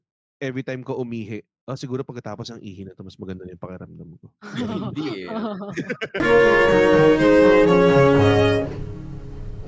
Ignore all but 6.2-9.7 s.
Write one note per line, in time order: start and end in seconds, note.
6.20 6.44 A#3
6.20 6.69 F4
6.20 7.21 A#4
6.20 7.18 C#5
6.44 6.69 G#3
6.70 6.94 F#3
6.70 7.68 D#4
6.96 7.18 D#3
7.18 7.42 G#3
7.18 8.67 G#4
7.18 7.66 C5
7.42 7.65 F#3
7.65 7.90 F3
7.65 8.66 C#4
7.65 8.15 C#5
7.91 8.15 C#3
8.16 8.64 G#2
8.16 8.67 D#5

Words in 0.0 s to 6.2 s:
every time ka umihi. Ah, siguro pagkatapos ng ihi na to, mas maganda na yung pakiramdam ko. Hindi eh.